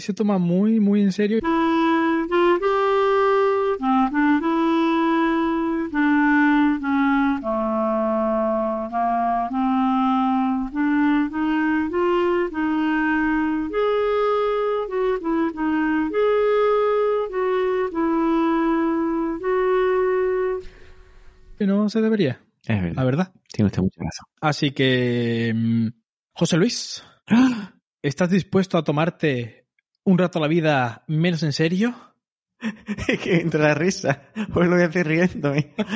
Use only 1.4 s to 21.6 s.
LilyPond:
\new Staff \with { instrumentName = "clarinet" } { \time 4/4 \tempo 4 = 100 e'4. f'8 g'2 | c'8 d'8 e'2~ e'8 d'8~ | d'4 cis'4 a2~ | a8 ais4 c'2 d'8~ |
d'8 dis'4 f'4 dis'4.~ | dis'8 gis'2 fis'8 e'8 dis'8~ | dis'8 gis'2 fis'4 e'8~ | e'2 fis'2 | }